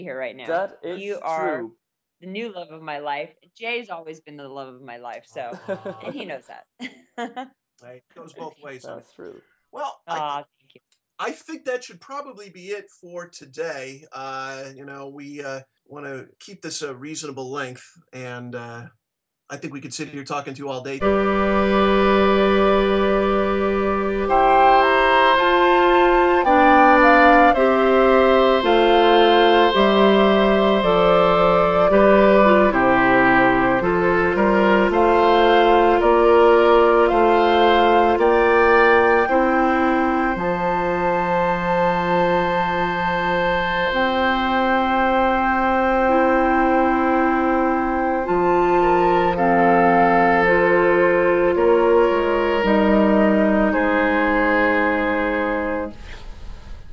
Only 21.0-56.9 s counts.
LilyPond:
<<
  \new Staff \with { instrumentName = "flute" } { \time 4/4 \tempo 4 = 55 d''2. g''8 ais''8 | a''4 g''8 f''8 e''4 f''4 | e''4 d''4.~ d''16 c''4~ c''16~ | c''8. f''4 d''4 f''4 g''16~ |
g''4.~ g''16 a''2~ a''16~ | a''4 g''2.~ | g''4 a''4 f''4 c''4 | cis''4 dis''4 c''2 | }
  \new Staff \with { instrumentName = "oboe" } { \time 4/4 b'2. c''4~ | c''4 d''4 c''2~ | c''2 b'8. g'4 a'16~ | a'16 ais'8 c''4 ais'4 c''4 d''16~ |
d''8. c''2.~ c''16~ | c''1~ | c''4. ais'8 a'2 | ais'2 gis'2 | }
  \new Staff \with { instrumentName = "clarinet" } { \time 4/4 g'1 | f'4 d'4 g'4 f'4 | g'4 a'4 g'8 f'16 e'4 f'16~ | f'1~ |
f'8. e'4 f'2~ f'16~ | f'2. e'4~ | e'4 f'4 c'4 f'4~ | f'4 dis'2. | }
  \new Staff \with { instrumentName = "bassoon" } { \time 4/4 g2. e'4 | f'4 b4 c'4 a4 | g4 f4 g8. c4 f16~ | f16 g8 a4 ais4 a4 ais16~ |
ais8. c'4 f2~ f16~ | f4 c'2.~ | c'4 f2. | ais8 gis8 g4 gis2 | }
>>